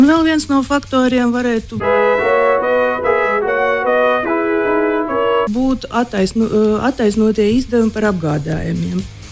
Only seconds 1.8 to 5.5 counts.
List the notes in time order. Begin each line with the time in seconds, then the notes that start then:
1.80 G#3 G#4 B4 E5
2.18 A#3 F#4 C#5
2.59 B3 B4 D#5
3.03 A#3 G#4 E5
3.24 G#3
3.41 A#3 F#4 C#5 F#5
3.82 B3 B4 D#5
4.23 E4 G#4 B4
4.64 D#4
5.07 C#4 A#4 C#5